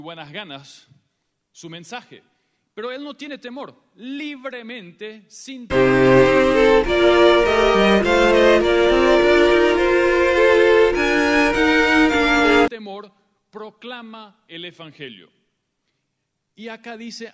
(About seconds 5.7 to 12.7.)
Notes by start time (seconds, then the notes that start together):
5.70 C3 D#4 G4 C5
6.26 C4
6.54 A4
6.84 A#3 F4 A#4 D5
7.45 A3 G4 D#5
7.74 G3
7.99 A3 F4 C5 F5
8.32 D#5
8.59 A#3 A#4 D5
8.90 C4
9.22 D4
9.51 D#4
9.75 F4 C5
10.35 A4
10.93 D4 A#4 G#5
11.52 D#4 F#5
12.09 A#3 D4 F5
12.42 G#4